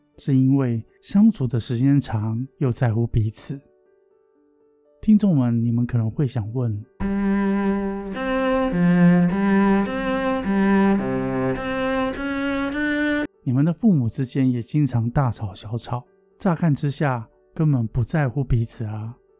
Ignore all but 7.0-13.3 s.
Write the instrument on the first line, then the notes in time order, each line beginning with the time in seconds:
cello
7.00 G3
8.15 C4
8.72 F3
9.31 G3
9.86 C4
10.44 G3
10.98 C3
11.56 C4
12.16 C#4
12.72 D4